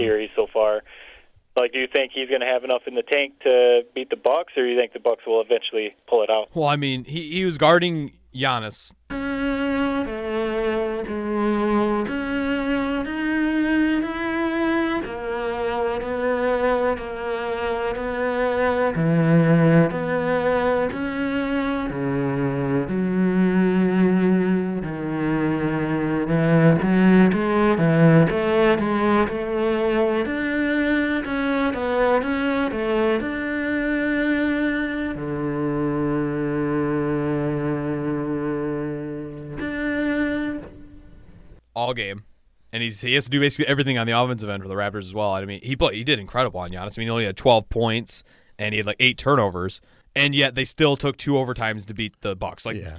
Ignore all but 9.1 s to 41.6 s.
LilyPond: \new Staff \with { instrumentName = "cello" } { \time 4/4 \tempo 4 = 61 cis'4 a4 gis4 cis'4 | dis'4 e'4 ais4 b4 | ais4 b4 e4 b4 | cis'4 cis4 fis2 |
dis4. e8 fis8 gis8 e8 a8 | gis8 a4 d'4 cis'8 b8 cis'8 | a8 d'2 d4.~ | d2. d'4 | }